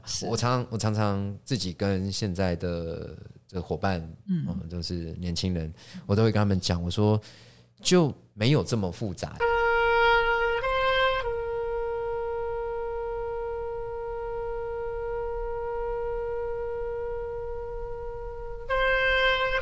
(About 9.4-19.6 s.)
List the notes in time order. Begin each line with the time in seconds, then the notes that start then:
9.40 A#4
10.62 C5
11.23 A#4
18.68 C5